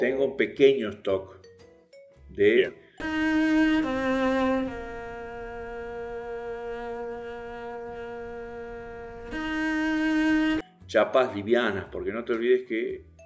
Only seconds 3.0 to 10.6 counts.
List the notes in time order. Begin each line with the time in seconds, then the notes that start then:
3.00 D#4
3.83 C4
4.67 A#3
9.31 D#4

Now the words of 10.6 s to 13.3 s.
chapas livianas, porque no te olvides que